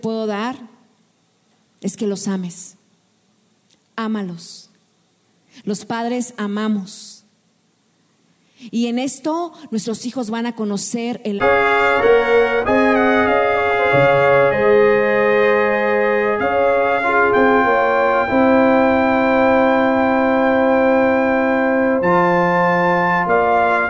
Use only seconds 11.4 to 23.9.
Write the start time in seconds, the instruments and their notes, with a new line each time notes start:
11.40 tuba C#4, trombone G#4, horn C#5, trumpet F5
12.00 tuba A#3, trombone A#4, trumpet F#5
12.65 tuba C4, trombone G#4, horn D#5, trumpet G#5
12.95 trumpet F#5
13.26 tuba C#4, trumpet F5
13.56 horn C#5
13.77 horn C5
13.91 tuba C#3, horn C#5
14.50 tuba G#3, horn C5, trumpet D#5
16.39 tuba C#4, horn C#5, trumpet F5
17.03 trombone F4, horn G#4
17.32 tuba C4, trumpet G5
17.64 tuba A#3, horn C#5
18.28 tuba C4, trombone E4, horn C5
22.01 tuba F3, trombone F4, trumpet A5
23.26 tuba A#3, horn D5, trumpet F5